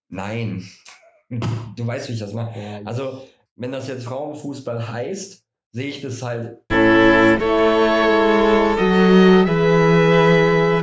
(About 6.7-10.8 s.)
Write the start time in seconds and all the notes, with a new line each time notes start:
6.70 A2 C#4 E4 A4
7.39 A3 E4 A4 C#5
8.08 G#3
8.76 F#3 F#4 D#5
9.44 E3 G#4 B4 E5